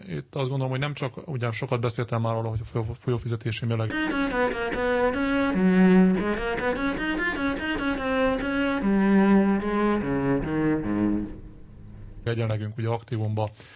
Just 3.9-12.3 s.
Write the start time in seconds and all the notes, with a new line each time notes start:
3.90 D#4
4.11 C#4
4.31 B3
4.51 A#3
4.74 B3
5.13 C#4
5.54 F#3
6.19 G#3
6.37 A#3
6.59 B3
6.76 C#4
6.97 D#4
7.18 F4
7.36 C#4
7.59 D#4
7.78 C#4
7.97 C4
8.41 C#4
8.81 G3
9.60 G#3
10.02 C#3
10.43 D#3
10.83 G#2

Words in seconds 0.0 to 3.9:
Itt azt gondolom, hogy nem csak, ugye sokat beszéltem már arról, hogy a folyófizetési mérleg